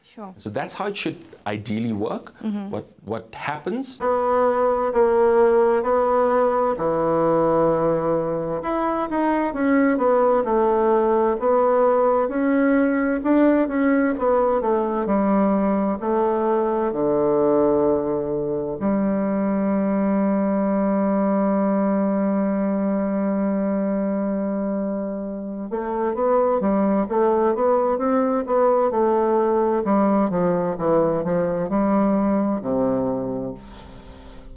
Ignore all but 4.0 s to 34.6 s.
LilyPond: \new Staff \with { instrumentName = "bassoon" } { \time 4/4 \tempo 4 = 65 b4 ais4 b4 e4~ | e4 e'8 dis'8 cis'8 b8 a4 | b4 cis'4 d'8 cis'8 b8 a8 | g4 a4 d2 |
g1~ | g2.~ g8 a8 | b8 g8 a8 b8 c'8 b8 a4 | g8 f8 e8 f8 g4 c4 | }